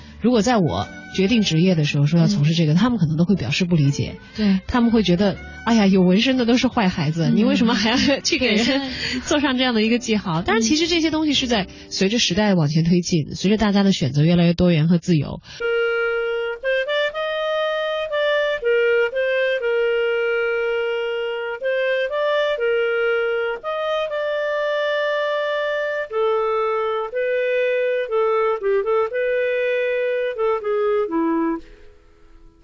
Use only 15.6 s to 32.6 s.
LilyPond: \new Staff \with { instrumentName = "clarinet" } { \time 4/4 \tempo 4 = 120 ais'2 c''8 d''8 dis''4~ | dis''4 d''4 ais'4 c''4 | ais'1 | c''4 d''4 ais'2 |
dis''4 d''2.~ | d''4 a'2 b'4~ | b'4 a'4 g'8 a'8 b'4~ | b'4. a'8 gis'4 e'4 | }